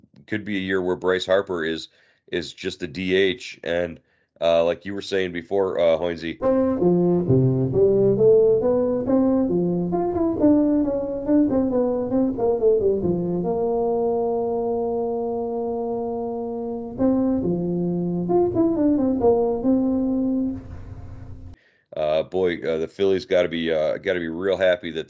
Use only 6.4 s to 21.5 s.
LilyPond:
\new Staff \with { instrumentName = "tuba" } { \time 4/4 \tempo 4 = 136 c'4 f4 c4 g4 | a4 b4 c'4 f4 | f'8 e'8 d'4 cis'4 d'8 c'8 | b4 c'8 ais8 a8 g8 f4 |
ais1~ | ais1 | c'4 f2 f'8 e'8 | d'8 c'8 ais4 c'2 | }